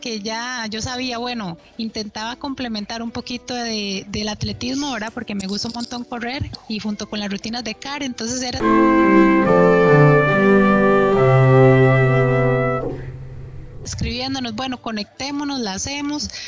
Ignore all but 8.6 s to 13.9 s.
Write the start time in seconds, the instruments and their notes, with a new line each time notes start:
8.60 double bass A3, horn C4, viola E4, trumpet C5
9.01 double bass G3
9.45 double bass F3, viola A4, trumpet D5
9.87 double bass D3
10.26 double bass G3, horn B3, viola G4
11.14 double bass C3, horn C4, trumpet E5
12.00 horn B3